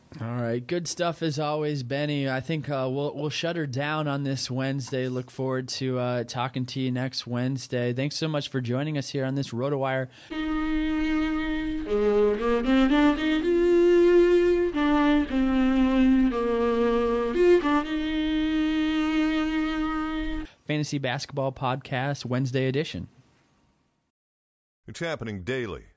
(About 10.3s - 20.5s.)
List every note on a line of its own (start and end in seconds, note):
10.31 11.86 D#4
11.86 12.38 G#3
12.39 12.65 A#3
12.65 12.89 C4
12.89 13.16 D4
13.17 13.42 D#4
13.42 14.73 F4
14.73 15.25 D4
15.29 16.31 C4
16.31 17.34 A#3
17.34 17.60 F4
17.62 17.84 D4
17.84 20.45 D#4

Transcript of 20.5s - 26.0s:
Fantasy Basketball Podcast Wednesday edition. It's happening daily.